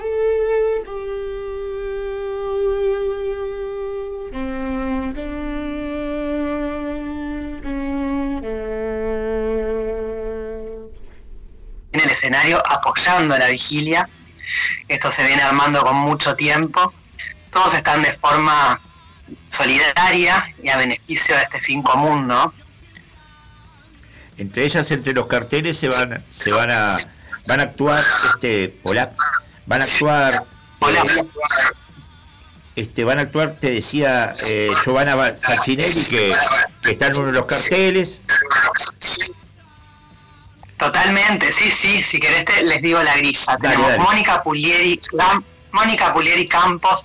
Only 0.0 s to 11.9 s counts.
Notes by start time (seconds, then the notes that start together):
0.00 A4
0.86 G4
4.32 C4
5.15 D4
7.63 C#4
8.42 A3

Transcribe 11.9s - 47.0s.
en el escenario apoyando la vigilia. Esto se viene armando con mucho tiempo. Todos están de forma solidaria y a beneficio de este fin común, ¿no? entre ellas, entre los carteles se van, se van a, van a actuar, este, hola, van a actuar, eh, este, van a actuar, te decía eh, Giovanna Faccinelli que, que está en uno de los carteles. Totalmente, sí, sí, si querés te, les digo la grilla. Tenemos dale. Mónica Pulieri, Mónica Pulieri Campos